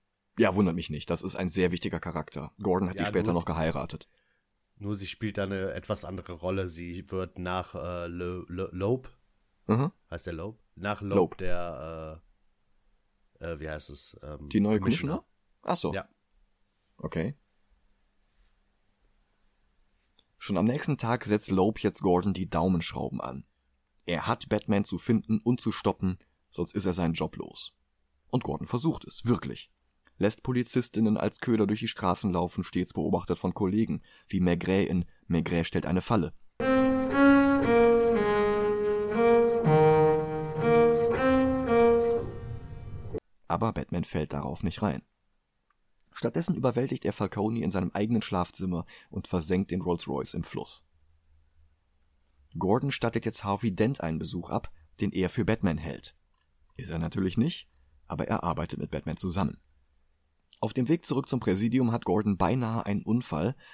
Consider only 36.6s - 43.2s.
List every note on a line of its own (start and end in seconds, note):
36.60 37.10 C4
37.12 37.62 C#4
37.64 38.14 A#3
38.15 39.15 G#3
39.15 39.65 A#3
39.65 40.62 D#3
40.62 41.12 A#3
41.17 41.66 C4
41.66 42.16 A#3